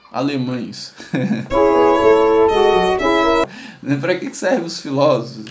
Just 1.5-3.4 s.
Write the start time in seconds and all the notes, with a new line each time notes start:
1.50 C#4 E4 G#4 C#5
1.74 B3
1.96 A4
2.02 A3
2.48 G#3 F#4 D#5
2.73 F#3
2.98 C#4 E4 G#4 E5
3.23 A#4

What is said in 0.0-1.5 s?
alemães?